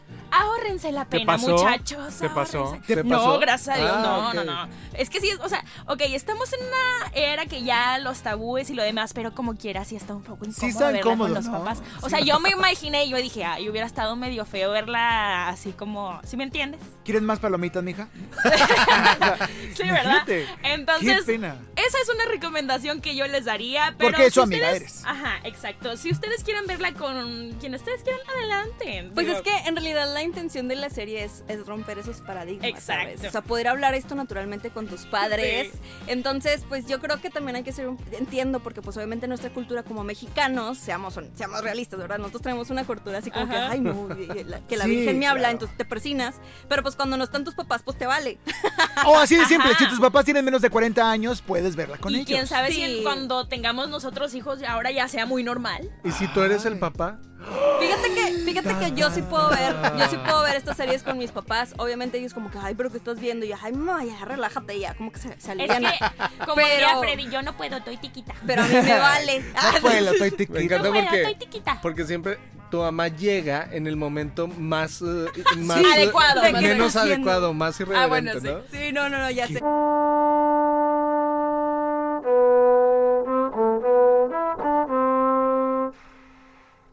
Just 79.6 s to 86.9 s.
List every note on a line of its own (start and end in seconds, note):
79.60 82.22 D4
82.22 83.24 B3
83.24 83.51 C4
83.54 83.80 A3
83.80 84.30 B3
84.30 84.56 E4
84.62 84.87 D4
84.87 85.92 C4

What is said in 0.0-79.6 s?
ahórrense la ¿Te pena, pasó? muchachos. ¿Te pasó? ¿Te No, pasó? gracias a Dios, Ah, no, no, no. Es que sí, o sea, ok, estamos en una era que ya los tabúes y lo demás, pero como quiera, sí está un poco incómodo está verla incómodo, con los ¿no? papás. O sea, yo me imaginé, yo dije, ay, hubiera estado medio feo verla así como, ¿sí me entiendes? ¿Quieren más palomitas, mija? Sí, ¿verdad? Imagínate. Entonces, Qué pena. esa es una recomendación que yo les daría. Pero Porque si amiga ustedes- eres. Ajá, exacto. Si ustedes quieren verla con quien ustedes quieran, adelante. Pues Digo, es que en realidad la intención de la serie es, es romper esos paradigmas, Exacto. ¿sabes? O sea, poder hablar esto naturalmente con tus padres. Entonces, pues yo creo que también hay que ser un... Entiendo, porque pues obviamente nuestra cultura como mexicanos, seamos, seamos realistas, ¿verdad? Nosotros tenemos una cultura así como que, ay no, que la Sí, Virgen me habla, claro. entonces te persinas. Pero pues cuando no están tus papás, pues te vale. O así de simple, si tus papás tienen menos de 40 años, puedes verla con y ellos. quién sabe Sí. si cuando tengamos nosotros hijos ahora ya sea muy normal. ¿Y si tú eres el papá? Fíjate que, fíjate que yo sí puedo ver, yo sí puedo ver estas series con mis papás. Obviamente ellos como que, ay, pero ¿qué estás viendo? Y yo, ay, mamá, ya relájate ya, como que se, se Es que, como Pero- diría Freddy, yo no puedo, estoy tiquita. Pero a mí me vale. No puedo, estoy Me encanta No puedo, estoy porque, tiquita. porque siempre tu mamá llega en el momento más, eh, más Sí, eh, adecuado, ¿De qué menos haciendo? adecuado, más Ah, irreverente, bueno, sí. ¿no? Sí, no, no, no, ya ¿Qué sé.